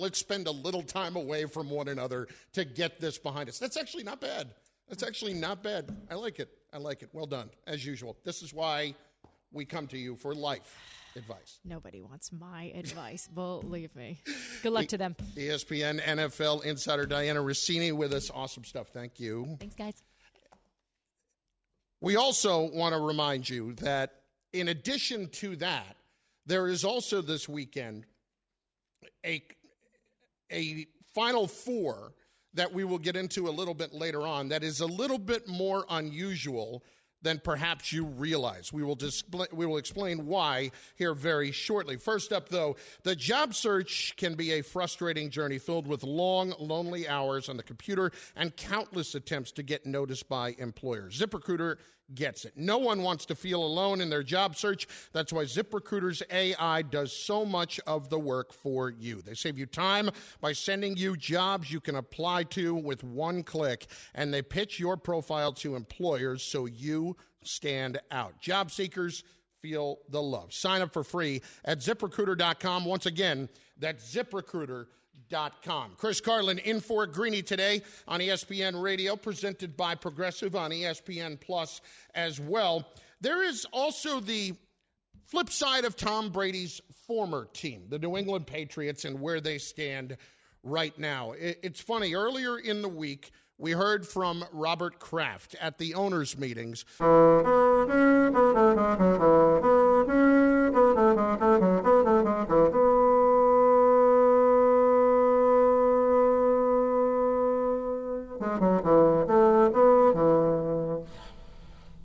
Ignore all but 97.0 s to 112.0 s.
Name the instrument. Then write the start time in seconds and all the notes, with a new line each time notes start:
bassoon
97.00 E3
97.43 B3
97.87 C#4
98.33 B3
98.53 A3
98.75 G#3
98.98 F#3
99.18 E3
99.61 B3
100.06 C#4
100.73 B3
100.94 A3
101.15 G#3
101.39 A3
101.59 F#3
101.83 B3
102.04 A3
102.23 G#3
102.48 E3
102.71 B3
108.39 G#3
108.59 F#3
108.82 E3
109.26 A3
109.72 B3
110.13 E3